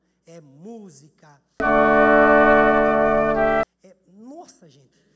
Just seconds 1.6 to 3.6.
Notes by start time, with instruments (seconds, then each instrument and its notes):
1.60 bassoon D3, clarinet A3, oboe F#4, flute D5
3.34 oboe G4, flute E5